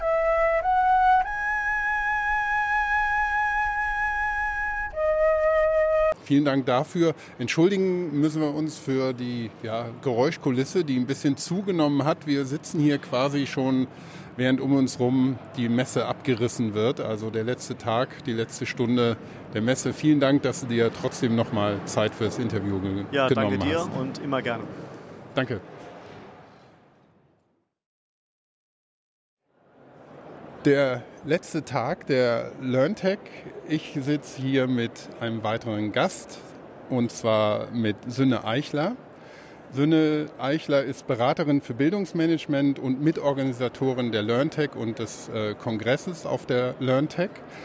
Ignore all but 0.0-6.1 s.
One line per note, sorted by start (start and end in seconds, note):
0.00 0.61 E5
0.62 1.23 F#5
1.24 4.91 G#5
4.92 6.12 D#5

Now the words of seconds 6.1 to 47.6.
Vielen Dank dafür. Entschuldigen müssen wir uns für die ja, Geräuschkulisse, die ein bisschen zugenommen hat. Wir sitzen hier quasi schon, während um uns rum die Messe abgerissen wird. Also der letzte Tag, die letzte Stunde der Messe. Vielen Dank, dass du dir trotzdem nochmal Zeit für das Interview ge ja, genommen hast. Ja, danke dir und immer gerne. Danke. Der letzte Tag der LearnTech. Ich sitze hier mit einem weiteren Gast und zwar mit Sünne Eichler. Sünne Eichler ist Beraterin für Bildungsmanagement und Mitorganisatorin der LearnTech und des äh, Kongresses auf der LearnTech.